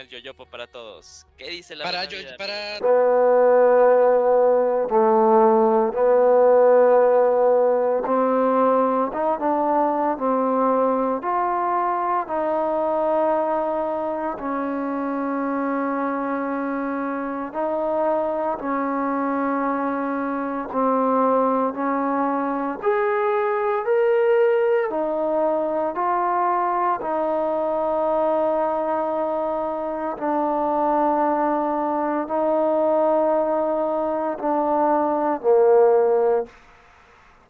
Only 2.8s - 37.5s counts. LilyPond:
\new Staff \with { instrumentName = "trombone" } { \time 4/4 \tempo 4 = 57 b2 a4 b4~ | b4 c'4 dis'16 d'8. c'4 | f'4 dis'2 cis'4~ | cis'2 dis'4 cis'4~ |
cis'4 c'4 cis'4 gis'4 | ais'4 dis'4 f'4 dis'4~ | dis'2 d'2 | dis'2 d'4 ais4 | }